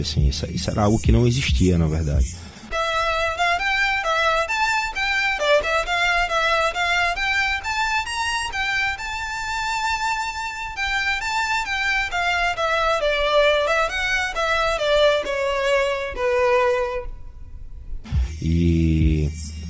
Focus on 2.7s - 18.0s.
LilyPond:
\new Staff \with { instrumentName = "violin" } { \time 4/4 \tempo 4 = 134 e''4. f''8 g''4 e''4 | a''4 g''4 d''8 e''8 f''4 | e''4 f''4 g''4 a''4 | ais''4 g''4 a''2~ |
a''2 g''4 a''4 | g''4 f''4 e''4 d''4~ | d''8 e''8 fis''4 e''4 d''4 | cis''2 b'2 | }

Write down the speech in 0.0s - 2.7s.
Assim, isso, isso era algo que não existia, na verdade.